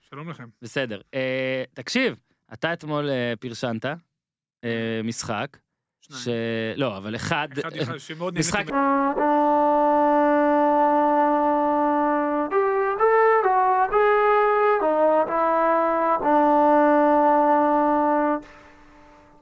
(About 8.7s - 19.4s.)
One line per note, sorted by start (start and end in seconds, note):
8.70 9.16 C#4
9.18 12.51 D4
12.51 12.97 G4
12.99 13.43 A4
13.43 13.89 F#4
13.91 14.80 G#4
14.80 15.27 D#4
15.27 16.19 E4
16.22 18.42 D4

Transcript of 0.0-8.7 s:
שלום לכם. בסדר. אה, תקשיב, אתה אתמול אה, פרשנת אה, משחק, ש... לא, אבל אחד, אחד משחק.